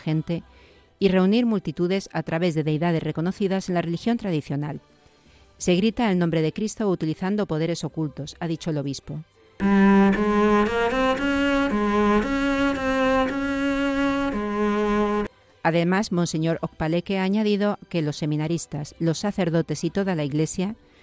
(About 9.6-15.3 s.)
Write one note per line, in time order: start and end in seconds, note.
9.60 10.13 G3
10.15 10.66 G#3
10.66 10.90 A#3
10.90 11.17 C4
11.18 11.70 C#4
11.70 12.22 G#3
12.22 12.75 C#4
12.75 13.28 C4
13.29 14.32 C#4
14.32 15.24 G#3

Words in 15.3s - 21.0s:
Además, Monseñor Okpaleke ha añadido que los seminaristas, los sacerdotes y toda la Iglesia